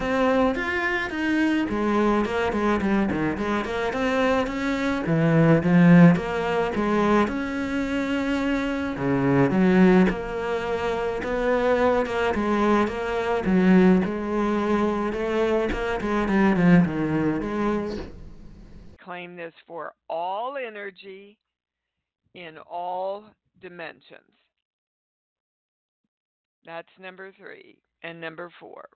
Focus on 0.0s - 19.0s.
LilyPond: \new Staff \with { instrumentName = "cello" } { \time 4/4 \tempo 4 = 107 c'4 f'4 dis'4 gis4 | ais8 gis8 g8 dis8 gis8 ais8 c'4 | cis'4 e4 f4 ais4 | gis4 cis'2. |
cis4 fis4 ais2 | b4. ais8 gis4 ais4 | fis4 gis2 a4 | ais8 gis8 g8 f8 dis4 gis4 | }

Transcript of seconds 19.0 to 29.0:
claim this for all energy in all dimensions. That's number three. And number four.